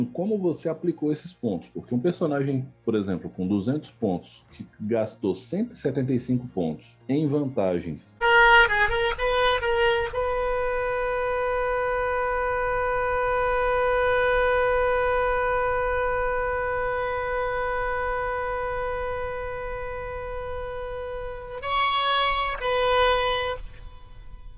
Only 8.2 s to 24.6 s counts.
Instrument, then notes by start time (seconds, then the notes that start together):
oboe
8.20 A#4
8.68 G#4
8.89 A#4
9.18 B4
9.61 A#4
10.13 B4
21.61 C#5
22.60 B4